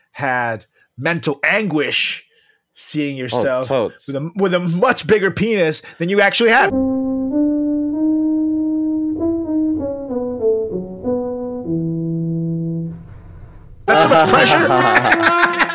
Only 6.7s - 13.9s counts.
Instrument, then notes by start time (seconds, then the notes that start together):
tuba
6.70 C4
7.30 D4
7.92 D#4
9.19 E4
9.44 D#4
9.78 C#4
10.08 B3
10.39 A3
10.71 F#3
11.04 B3
11.64 E3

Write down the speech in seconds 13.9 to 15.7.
That's so much pressure.